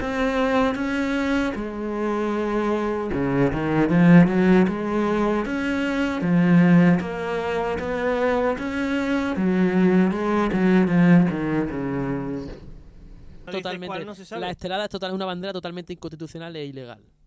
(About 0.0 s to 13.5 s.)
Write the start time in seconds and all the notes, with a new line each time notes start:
0.00 C4
0.75 C#4
1.54 G#3
3.13 C#3
3.52 D#3
3.89 F3
4.27 F#3
4.68 G#3
5.45 C#4
6.21 F3
7.00 A#3
7.79 B3
8.58 C#4
9.36 F#3
10.11 G#3
10.52 F#3
10.87 F3
11.30 D#3
11.70 C#3